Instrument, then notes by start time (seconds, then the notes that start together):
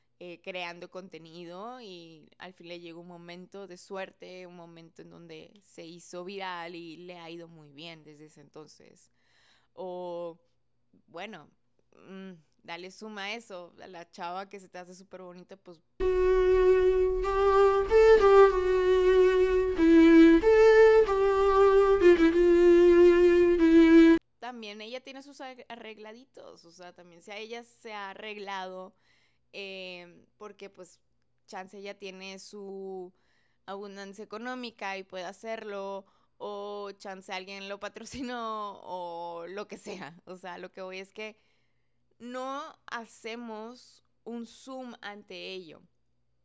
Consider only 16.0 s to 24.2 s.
viola
16.00 F#4
17.23 G4
17.90 A4
18.20 G4
18.49 F#4
19.77 E4
20.42 A4
21.06 G4
22.01 F4
22.17 E4
22.32 F4
23.58 E4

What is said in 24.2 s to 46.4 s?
también ella tiene sus arregladitos, o sea, también si a ella se ha arreglado, em, porque pues chance ella tiene su abundancia económica y puede hacerlo, o chance alguien lo patrocinó, o lo que sea, o sea, lo que voy es que no hacemos un zoom ante ello.